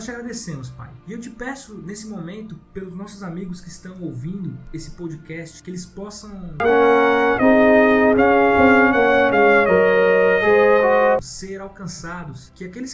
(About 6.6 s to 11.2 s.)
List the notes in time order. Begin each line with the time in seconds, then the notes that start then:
6.60 A#3 A#4 F#5
6.67 C#4
7.38 C4 D#4 G#4 D#5
8.16 C#4 F5
8.57 C4
8.91 A#3 C#5 F#5
9.31 G#3 F5
9.65 F#3 A#4 D#5
10.41 G#3 G#4 C5
10.82 F#4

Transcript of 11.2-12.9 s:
ser alcançados, que aqueles